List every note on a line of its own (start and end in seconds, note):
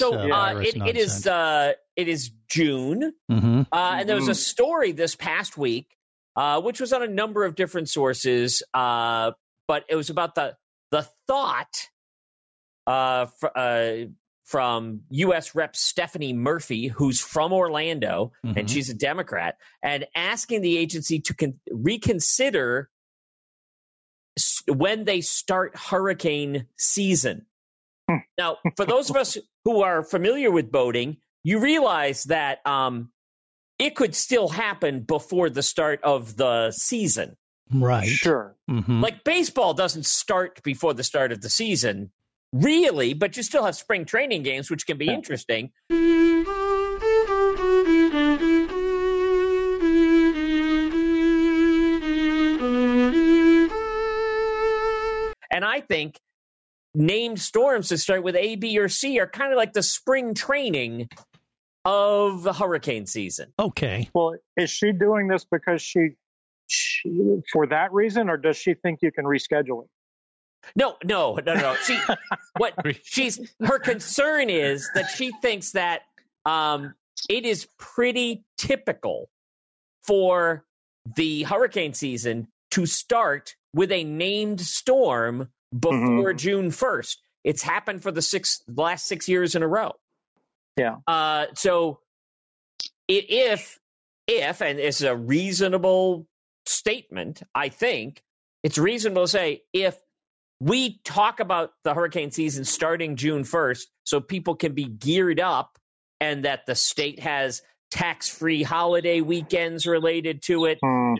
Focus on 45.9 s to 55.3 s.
45.90 46.45 E4
46.45 47.00 G4
47.01 47.26 A4
47.26 47.54 G4
47.58 47.85 F#4
47.85 48.11 E4
48.11 48.38 D4
48.39 48.67 E4
48.70 49.80 F#4
49.80 50.33 E4
50.33 50.89 D#4
50.92 52.01 E4
52.01 52.56 D#4
52.59 53.12 B3
53.12 53.67 E4
53.70 55.33 A4